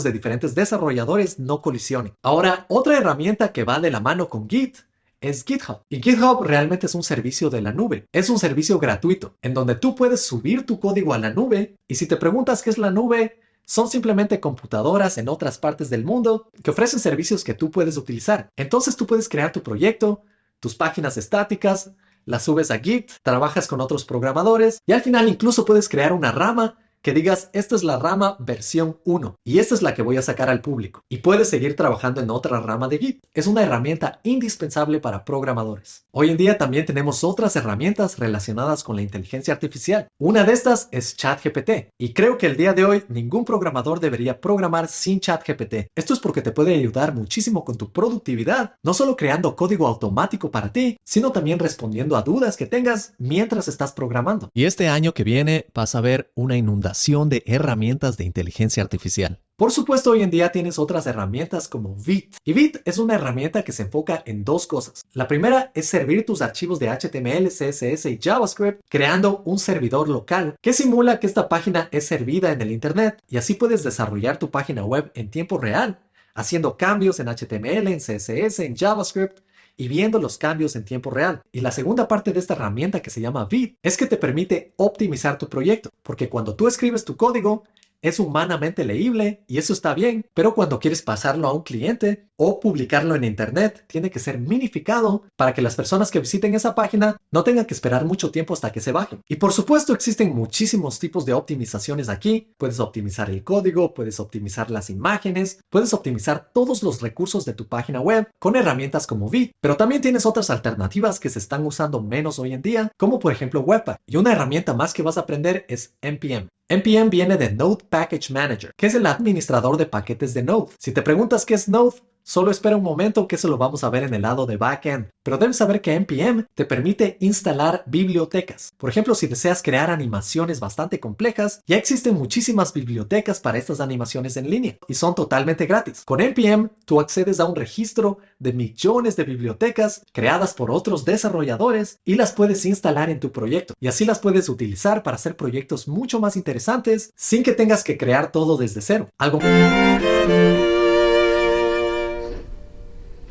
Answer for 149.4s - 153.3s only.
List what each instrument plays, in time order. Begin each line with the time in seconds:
149.40 cello F3, viola C4, violin A4 F5
149.70 cello G3, violin A#4
149.99 cello A3, viola F4, violin C5 D#5
150.26 cello F3, violin A4 D5
150.55 cello A#3, violin A#4